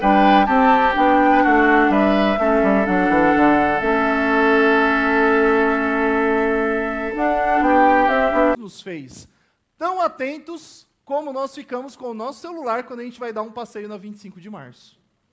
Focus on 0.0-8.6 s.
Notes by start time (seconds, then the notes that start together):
0.00 G3 D4 B4 G5
0.45 C4 G4 A5
0.93 B3 D4 G5
1.31 B4
1.43 A3 F#4 F#5
1.89 G3 B4 E5
2.38 A3 C#4 A4
2.63 G3
2.84 F#3 D4 F#5
3.09 E3
3.36 D3
3.80 A3 C#4 E5
7.13 D4 F#5
7.60 B3 G4 G5
8.07 C4 E5
8.31 B3 D4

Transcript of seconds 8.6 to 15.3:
nos fez. Tão atentos como nós ficamos com o nosso celular quando a gente vai dar um passeio na 25 de março.